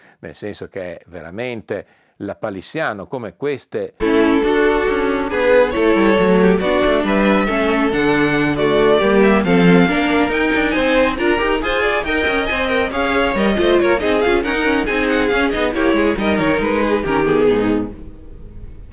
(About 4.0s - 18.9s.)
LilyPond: <<
  \new Staff \with { instrumentName = "violin" } { \time 4/4 \tempo 4 = 138 a'2. b'4 | cis''2 d''4 e''4~ | e''4 fis''4. d''4. | e''8 f''2 g''4 gis''8~ |
gis''8 ais''4 gis''4 g''4 gis''8 | g''8 f''4 dis''4 cis''8 dis''8 f''8 | fis''4 gis''8 fis''8 f''8 dis''8 cis''4 | dis''8 cis''8 b'4 ais'8 gis'4. | }
  \new Staff \with { instrumentName = "violin" } { \time 4/4 e'4 fis'2 gis'4 | a'4. g'8 fis'4 b'4 | a'2~ a'8 fis'4 g'8~ | g'8 a'4 ais'2 c''8~ |
c''8 ais'4 c''8 d''8 dis''4.~ | dis''8 cis''4. c''8 ais'8 gis'4 | ais'4 gis'2 g'8 gis'8 | ais'4. gis'8 g'4 dis'4 | }
  \new Staff \with { instrumentName = "viola" } { \time 4/4 cis'4 d'2. | e'4 a4 d'2 | cis'4 d'4. a4 ais8~ | ais8 c'4 d'4 dis'4.~ |
dis'8 f'8 g'8 gis'4 ais'4 c''8 | ais'8 gis'4 ais'8 f'4 dis'8 f'8 | cis'16 dis'16 cis'8 dis'4 cis'8 dis'8 e'4 | dis'2 cis'8 b4. | }
  \new Staff \with { instrumentName = "cello" } { \time 4/4 a4 d'4 cis'4 b4 | a8 g8 fis4 b8 a8 g4 | a4 d2~ d8 g8~ | g8 f4 ais4 dis'8 d'8 c'8~ |
c'8 d'8 dis'8 f'4 dis'8 cis'8 c'8~ | c'8 cis'4 g8 a8 ais8 c'8 cis'8 | dis'4 c'4 cis'8 b8 ais8 gis8 | g8 dis8 gis4 dis4 gis,4 | }
>>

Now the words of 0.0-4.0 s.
nel senso che è veramente lapalissiano come queste